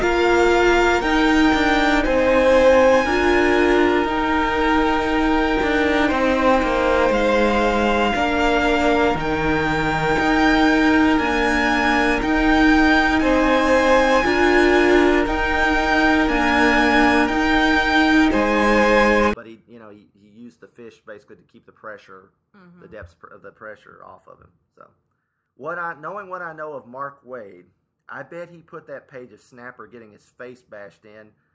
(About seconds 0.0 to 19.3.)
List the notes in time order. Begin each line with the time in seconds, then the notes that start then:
0.00 A#3 F4 A#4 F5
1.01 D#4 G5
1.54 D4
2.03 C4 C5 G#5
3.04 D4 F4 A#4
4.04 D#4 G5
5.62 D4
6.07 C4 C5
6.62 A#3
7.10 G#3 F5
8.14 A#3 D4 A#4
9.14 D#3 D#4 G5
10.18 D#4
11.18 A#3 D4 G#5
12.22 D#4 G5
13.19 C4 C5 G#5
14.23 D4 F4 A#4
15.26 D#4 G5
16.28 A#3 D4 G#5
17.27 D#4 G5
18.30 G#3 C5 G#5